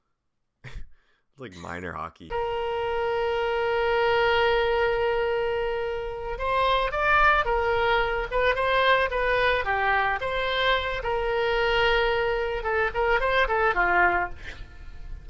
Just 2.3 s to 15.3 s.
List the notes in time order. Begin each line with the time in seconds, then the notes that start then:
2.30 A#4
6.38 C5
6.91 D5
7.45 A#4
8.30 B4
8.55 C5
9.10 B4
9.64 G4
10.20 C5
11.03 A#4
12.62 A4
12.94 A#4
13.20 C5
13.47 A4
13.74 F4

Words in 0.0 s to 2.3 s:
It's like minor hockey.